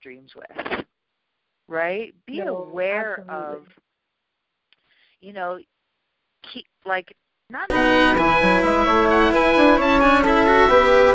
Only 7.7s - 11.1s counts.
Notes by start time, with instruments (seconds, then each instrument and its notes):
7.70 bassoon B2, cello D#4, flute B4, oboe F#5
8.17 bassoon E3, cello E4, oboe G#5
8.41 bassoon F#3
8.62 bassoon G#3, oboe E5
8.85 bassoon A3, flute C#5
9.10 oboe F#5
9.31 bassoon E4, flute B4, oboe G#5
9.56 bassoon D4
9.77 bassoon C#4, flute C#5, oboe A5
10.00 cello D4, oboe G#5
10.23 cello E4, flute A4, oboe E5
10.46 cello F#4
10.67 bassoon B3, cello G4, flute B4